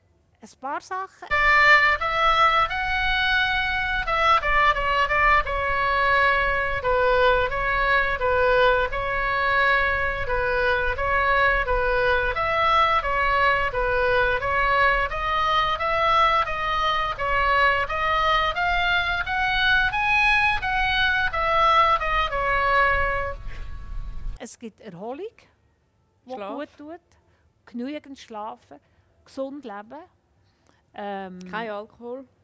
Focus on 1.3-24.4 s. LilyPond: \new Staff \with { instrumentName = "oboe" } { \time 4/4 \tempo 4 = 87 d''4 e''4 fis''2 | e''8 d''8 cis''8 d''8 cis''2 | b'4 cis''4 b'4 cis''4~ | cis''4 b'4 cis''4 b'4 |
e''4 cis''4 b'4 cis''4 | dis''4 e''4 dis''4 cis''4 | dis''4 f''4 fis''4 gis''4 | fis''4 e''4 dis''8 cis''4. | }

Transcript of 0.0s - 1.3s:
ein paar Sachen.